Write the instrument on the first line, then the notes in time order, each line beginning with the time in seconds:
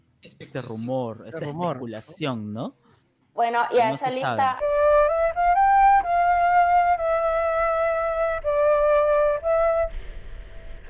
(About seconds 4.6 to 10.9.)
flute
4.60 D5
5.08 E5
5.35 F5
5.54 G5
6.03 F5
6.97 E5
8.43 D5
9.42 E5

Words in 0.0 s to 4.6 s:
este rumor, esta rumor, especulación, ¿no? Bueno, y a No esa lista, sabe.